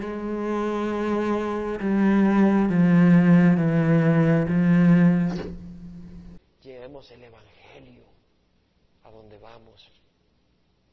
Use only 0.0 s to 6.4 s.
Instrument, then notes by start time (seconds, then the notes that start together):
cello
0.00 G#3
1.80 G3
2.69 F3
3.57 E3
4.48 F3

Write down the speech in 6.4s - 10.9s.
llevemos el Evangelio a donde vamos.